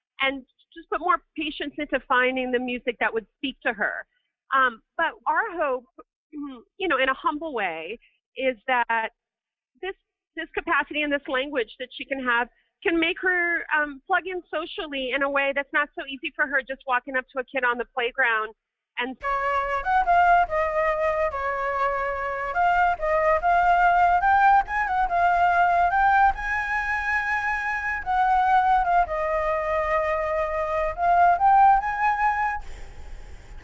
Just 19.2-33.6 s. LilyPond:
\new Staff \with { instrumentName = "flute" } { \time 4/4 \tempo 4 = 143 cis''4. fis''8 f''4 dis''4~ | dis''4 cis''2. | f''4 dis''4 f''2 | g''4 gis''8 fis''8 f''2 |
g''4 gis''2.~ | gis''4 fis''2 f''8 dis''8~ | dis''1 | f''4 g''4 gis''2 | }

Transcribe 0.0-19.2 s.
and just put more patience into finding the music that would speak to her. Um, but our hope, you know, in a humble way, is that this this capacity and this language that she can have can make her um, plug in socially in a way that's not so easy for her just walking up to a kid on the playground and